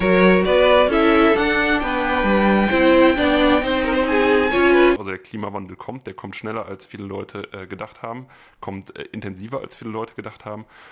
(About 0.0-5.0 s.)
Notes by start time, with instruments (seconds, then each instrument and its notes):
0.00 cello F#3, viola F#4, violin A#4 C#5
0.44 cello B3, violin B4 D5
0.87 cello C#4, viola E4, violin A4 E5
1.34 viola D4, cello D4, violin F#5
1.79 cello B3, violin B4 G5
2.23 cello G3
2.69 cello C4, viola E4, violin C5
3.16 cello B3, viola D4, violin D5
3.61 cello C4, viola D#4, violin C5
3.84 violin A#4
3.93 violin C5
4.07 violin G#4 G#5
4.50 cello C#4, viola F4, violin C#5
4.72 violin B4